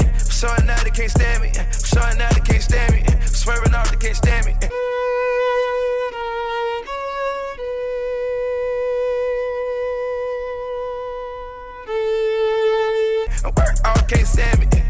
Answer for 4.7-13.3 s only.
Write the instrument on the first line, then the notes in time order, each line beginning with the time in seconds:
violin
4.70 B4
6.11 A#4
6.86 C#5
7.57 B4
11.86 A4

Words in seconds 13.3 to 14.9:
I'm work off, can't stand me.